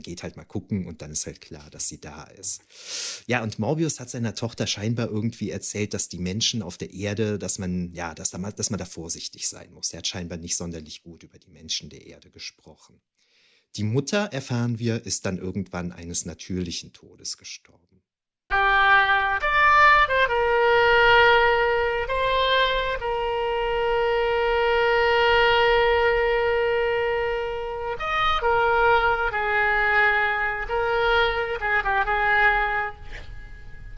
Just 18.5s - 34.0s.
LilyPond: \new Staff \with { instrumentName = "oboe" } { \time 4/4 \tempo 4 = 133 g'2 d''4. c''8 | ais'1 | c''2 ais'2~ | ais'1~ |
ais'1~ | ais'4 dis''4 ais'2 | gis'2. ais'4~ | ais'4 gis'8 g'8 gis'2 | }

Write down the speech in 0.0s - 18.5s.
geht halt mal gucken und dann ist halt klar, dass sie da ist. Ja, und Morbius hat seiner Tochter scheinbar irgendwie erzählt, dass die Menschen auf der Erde, dass man, ja, dass, da dass man da vorsichtig sein muss. Er hat scheinbar nicht sonderlich gut über die Menschen der Erde gesprochen. Die Mutter, erfahren wir, ist dann irgendwann eines natürlichen Todes gestorben.